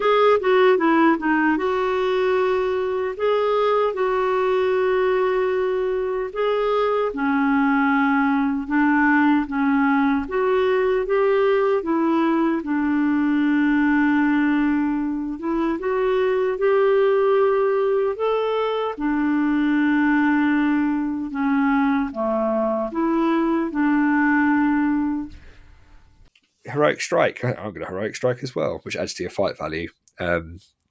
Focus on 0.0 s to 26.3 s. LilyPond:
\new Staff \with { instrumentName = "clarinet" } { \time 4/4 \tempo 4 = 76 gis'8 fis'8 e'8 dis'8 fis'2 | gis'4 fis'2. | gis'4 cis'2 d'4 | cis'4 fis'4 g'4 e'4 |
d'2.~ d'8 e'8 | fis'4 g'2 a'4 | d'2. cis'4 | a4 e'4 d'2 | }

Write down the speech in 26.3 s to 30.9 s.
heroic strike. I'm gonna heroic strike as well, which adds to your fight value um,